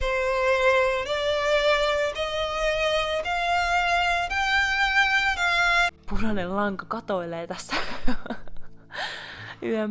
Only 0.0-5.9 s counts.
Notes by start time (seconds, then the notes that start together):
0.00 C5
1.05 D5
2.15 D#5
3.24 F5
4.29 G5
5.36 F5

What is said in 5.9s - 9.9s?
Punainen lanka katoilee tässä yön